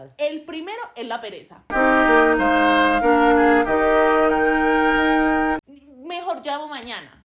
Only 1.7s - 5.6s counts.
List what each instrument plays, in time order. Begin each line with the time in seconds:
1.70 bassoon C4, clarinet D#4, oboe G4, flute D#5
2.06 bassoon A#3
2.38 bassoon G#3, oboe C5, flute F5
3.01 bassoon A#3, clarinet D4, oboe A#4
3.36 oboe G#4
3.64 bassoon D#3, clarinet D#4, oboe G4, flute D#5
4.29 oboe A#4, flute G5
4.96 bassoon D#4